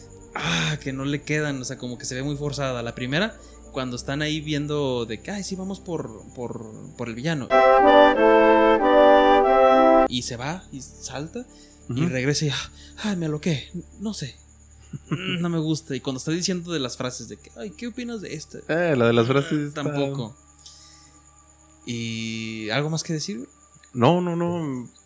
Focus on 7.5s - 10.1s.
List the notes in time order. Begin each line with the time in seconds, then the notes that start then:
7.50 C4 G4 E5
7.82 B3 D4 D5
8.14 A3 E4 A4 C5
8.78 B3 D4 G4 D5
9.42 C4 E5
9.74 E4